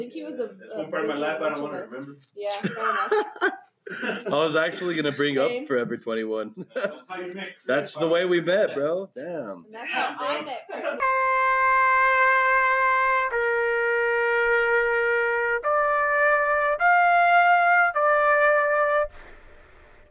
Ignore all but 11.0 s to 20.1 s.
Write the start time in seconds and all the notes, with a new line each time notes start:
11.00 C5
13.31 A#4
15.63 D5
16.78 F5
17.94 D5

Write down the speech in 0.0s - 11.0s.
I 21. think he was a. That's a one part of my life I don't want to remember. Yeah, fair enough. I was actually gonna bring Same. up Forever 21. That's how you make. That's the way we met, bro. Damn. And that's how I met Chris.